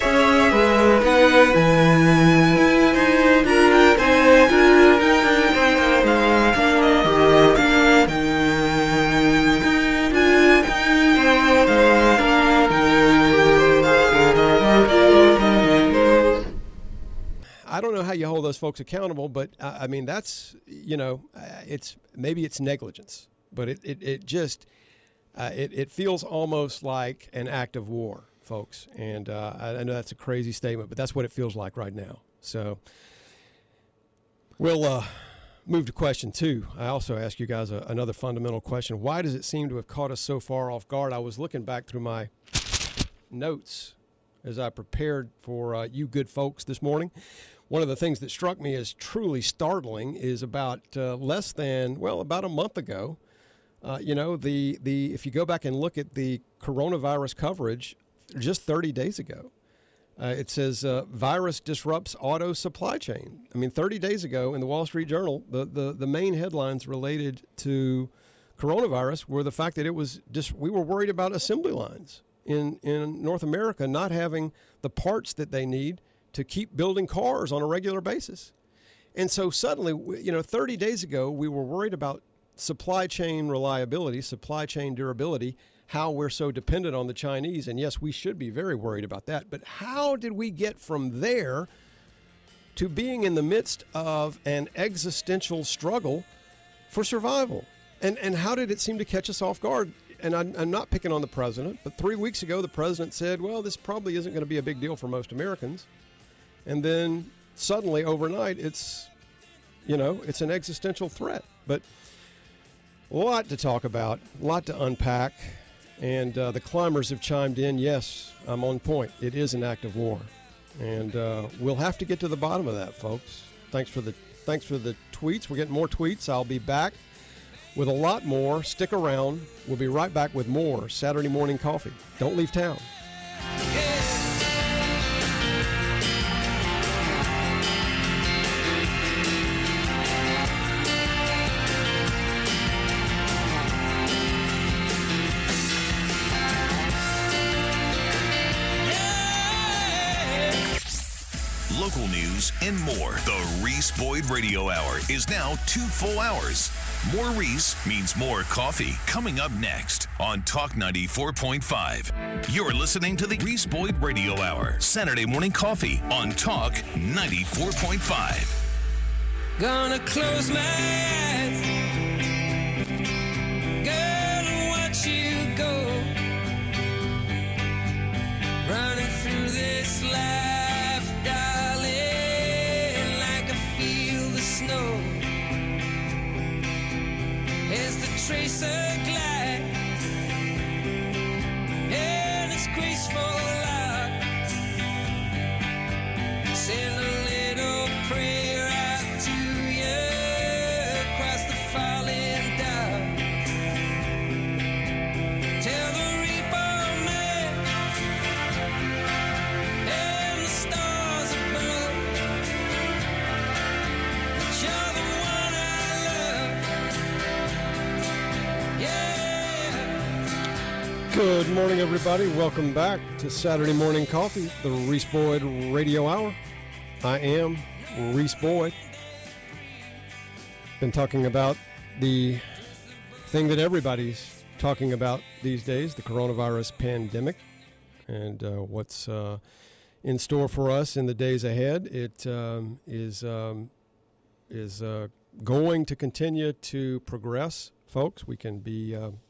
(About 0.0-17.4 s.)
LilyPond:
<<
  \new Staff \with { instrumentName = "violin" } { \time 4/4 \tempo 4 = 117 e''2 fis''4 gis''4~ | gis''2~ gis''8. ais''8 g''8 gis''16~ | gis''4.~ gis''16 g''2 f''16~ | f''4~ f''16 dis''4. f''4 g''16~ |
g''2.~ g''8. gis''16~ | gis''8. g''2 f''4~ f''16~ | f''8. g''2~ g''16 f''4 | dis''4 d''4 dis''4 c''4 | }
  \new Staff \with { instrumentName = "violin" } { \time 4/4 cis''4 b'2.~ | b'4.~ b'16 c''4 ais'4 c''16~ | c''8. ais'2 c''4~ c''16~ | c''8. ais'2.~ ais'16~ |
ais'1~ | ais'4.~ ais'16 c''2 ais'16~ | ais'2~ ais'8 c''4 ais'8~ | ais'2.~ ais'8 gis'8 | }
  \new Staff \with { instrumentName = "viola" } { \time 4/4 gis'2 dis'4 e'4~ | e'2~ e'8. f'4 dis'16~ | dis'8. f'4 dis'2~ dis'16~ | dis'8. d'4 g'4 d'4 dis'16~ |
dis'2.~ dis'8. f'16~ | f'8. dis'2. d'16~ | d'8. dis'4~ dis'16 g'4 gis'4~ | gis'8 g'8 f'4 dis'2 | }
  \new Staff \with { instrumentName = "cello" } { \time 4/4 cis'4 gis4 b4 e4~ | e4 e'8. dis'4 d'4 c'16~ | c'8. d'4 dis'8 d'8 c'8 ais8 gis16~ | gis8. ais4 dis4 ais4 dis16~ |
dis2~ dis8. dis'4 d'16~ | d'8. dis'4 c'4 gis4 ais16~ | ais8. dis2~ dis8. d8 | dis8 g8 ais8 gis8 g8 dis8 gis4 | }
>>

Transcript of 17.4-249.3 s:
I don't know how you hold those folks accountable, but uh, I mean that's you know uh, it's maybe it's negligence, but it it, it just uh, it it feels almost like an act of war, folks. And uh, I, know that's a crazy statement, but that's what it feels like right now. So we'll move to question two. I also ask you guys a, another fundamental question: Why does it seem to have caught us so far off guard? I was looking back through my notes as I prepared for uh, you good folks this morning. One of the things that struck me as truly startling is about uh, less than well, about a month ago. Uh, you know, the the if you go back and look at the coronavirus coverage, just 30 days ago, uh, it says uh, virus disrupts auto supply chain. I mean, 30 days ago in the Wall Street Journal, the the, the main headlines related to coronavirus were the fact that it was just we were worried about assembly lines in in North America not having the parts that they need to keep building cars on a regular basis. And so suddenly, you know, 30 days ago, we were worried about supply chain reliability, supply chain durability, how we're so dependent on the Chinese. And yes, we should be very worried about that. But how did we get from there to being in the midst of an existential struggle for survival? And, and how did it seem to catch us off guard? And I'm, I'm not picking on the president, but three weeks ago, the president said, well, this probably isn't going to be a big deal for most Americans. And then suddenly, overnight, it's, you know, it's an existential threat. But a lot to talk about, a lot to unpack. And uh, the climbers have chimed in. Yes, I'm on point. It is an act of war, and uh, we'll have to get to the bottom of that, folks. Thanks for the thanks for the tweets. We're getting more tweets. I'll be back with a lot more. Stick around. We'll be right back with more Saturday morning coffee. Don't leave town. Local news and more. The Reese Boyd Radio Hour is now two full hours. More Reese means more coffee. Coming up next on Talk 94.5. You're listening to the Reese Boyd Radio Hour, Saturday morning coffee on Talk 94.5. Gonna close my eyes. Good morning, everybody. Welcome back to Saturday Morning Coffee, the Reese Boyd Radio Hour. I am Reese Boyd. Been talking about the thing that everybody's talking about these days the coronavirus pandemic and uh, what's uh, in store for us in the days ahead. It um, is um, is uh, going to continue to progress, folks. We can be uh,